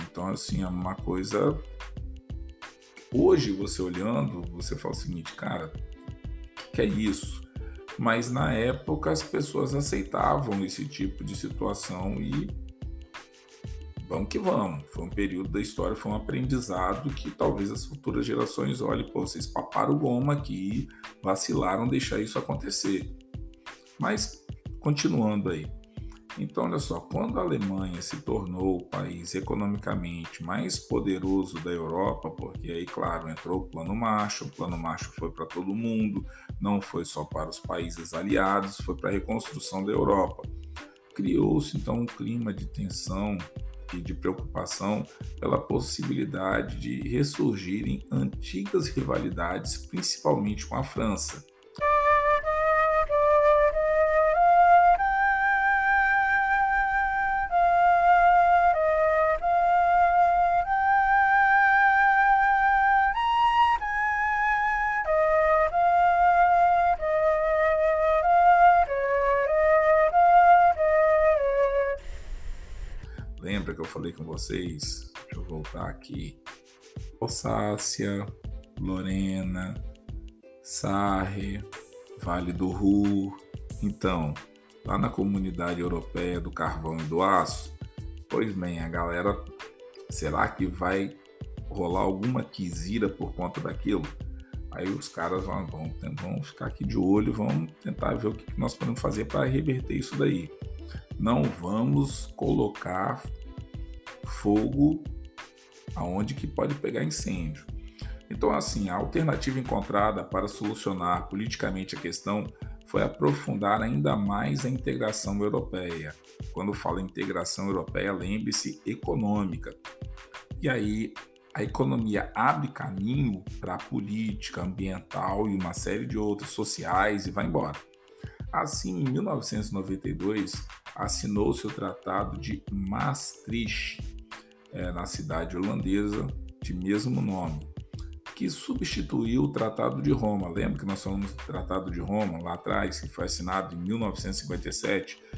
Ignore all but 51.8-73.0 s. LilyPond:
\new Staff \with { instrumentName = "flute" } { \time 4/4 \tempo 4 = 95 d''4 dis''4 d''4 dis''4 | f''4 g''2.~ | g''4 f''2 dis''4 | f''2 g''2~ |
g''2 ais''4 gis''4~ | gis''4 dis''4 f''2 | dis''2 f''4 cis''4 | dis''4 f''4 dis''4 cis''4 | }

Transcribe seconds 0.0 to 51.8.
Então, assim, é uma coisa. Hoje, você olhando, você fala o seguinte, cara, que é isso? Mas na época as pessoas aceitavam esse tipo de situação e vamos que vamos. Foi um período da história, foi um aprendizado que talvez as futuras gerações olhem, pô, vocês paparam goma aqui, vacilaram deixar isso acontecer. Mas, continuando aí. Então, olha só, quando a Alemanha se tornou o país economicamente mais poderoso da Europa, porque aí, claro, entrou o Plano Marshall, o Plano Marshall foi para todo mundo, não foi só para os países aliados, foi para a reconstrução da Europa. Criou-se então um clima de tensão e de preocupação pela possibilidade de ressurgirem antigas rivalidades, principalmente com a França.